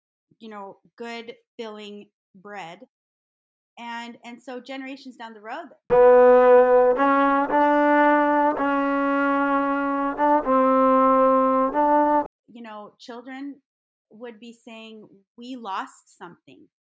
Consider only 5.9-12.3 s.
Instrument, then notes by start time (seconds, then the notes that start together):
trombone
5.90 B3
6.96 C#4
7.49 D4
8.57 C#4
10.16 D4
10.44 C4
11.72 D4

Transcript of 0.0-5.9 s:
you know good filling bread. And and so generations down the road